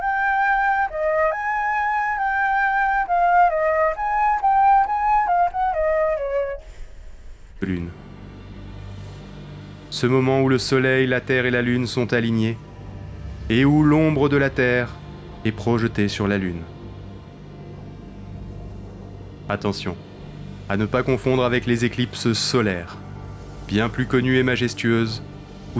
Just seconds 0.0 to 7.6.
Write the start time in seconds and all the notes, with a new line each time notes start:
0.00 G5
0.90 D#5
1.31 G#5
2.18 G5
3.07 F5
3.49 D#5
3.96 G#5
4.41 G5
4.86 G#5
5.27 F5
5.52 F#5
5.73 D#5
6.17 C#5